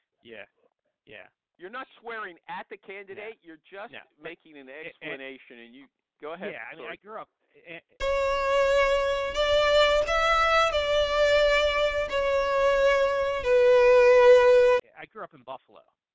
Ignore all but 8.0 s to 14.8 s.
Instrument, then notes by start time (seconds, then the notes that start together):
violin
8.00 C#5
9.34 D5
10.07 E5
10.71 D5
12.09 C#5
13.43 B4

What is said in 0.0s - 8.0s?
yeah, yeah. You're not swearing at the candidate. You're just No. making an it- explanation, and you go ahead. Yeah, I mean, Sorry. I grew up. I